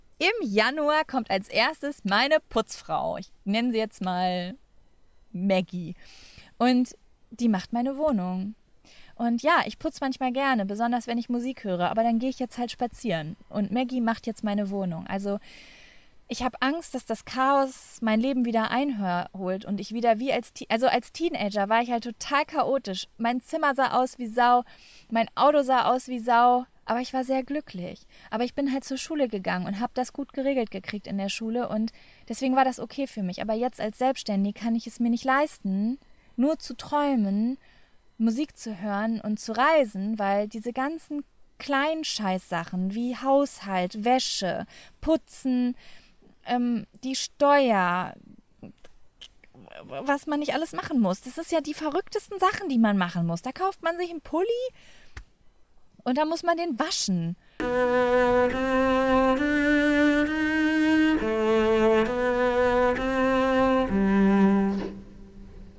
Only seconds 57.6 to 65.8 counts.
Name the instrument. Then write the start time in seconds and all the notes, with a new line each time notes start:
cello
57.60 B3
58.52 C4
59.37 D4
60.26 D#4
61.20 A3
62.06 B3
62.97 C4
63.89 G3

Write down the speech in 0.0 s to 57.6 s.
im Januar kommt als erstes meine Putzfrau. Ich nenne sie jetzt mal Maggie. Und die macht meine Wohnung. Und ja, ich putze manchmal gerne, besonders wenn ich Musik höre, aber dann gehe ich jetzt halt spazieren. Und Maggie macht jetzt meine Wohnung. Also ich habe Angst, dass das Chaos mein Leben wieder einholt und ich wieder wie als also als Teenager war ich halt total chaotisch. Mein Zimmer sah aus wie Sau, mein Auto sah aus wie Sau, aber ich war sehr glücklich. Aber ich bin halt zur Schule gegangen und habe das gut geregelt gekriegt in der Schule und deswegen war das okay für mich. Aber jetzt als Selbstständig kann ich es mir nicht leisten, nur zu träumen, Musik zu hören und zu reisen, weil diese ganzen kleinen Scheißsachen wie Haushalt, Wäsche, Putzen, ähm, die Steuer, was man nicht alles machen muss. Das ist ja die verrücktesten Sachen, die man machen muss. Da kauft man sich einen Pulli und dann muss man den waschen.